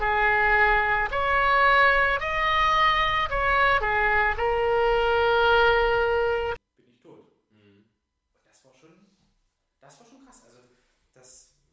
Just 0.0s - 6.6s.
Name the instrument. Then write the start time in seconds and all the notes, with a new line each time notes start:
oboe
0.00 G#4
1.11 C#5
2.20 D#5
3.29 C#5
3.80 G#4
4.37 A#4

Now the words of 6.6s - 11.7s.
bin ich tot. Mhm. Und das war schon, das war schon krass. Also das